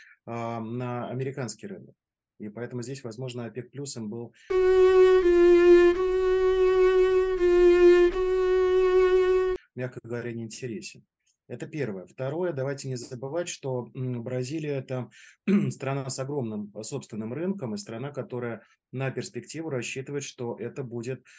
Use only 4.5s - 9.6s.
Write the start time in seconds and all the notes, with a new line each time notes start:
4.50 F#4
5.22 F4
5.95 F#4
7.37 F4
8.13 F#4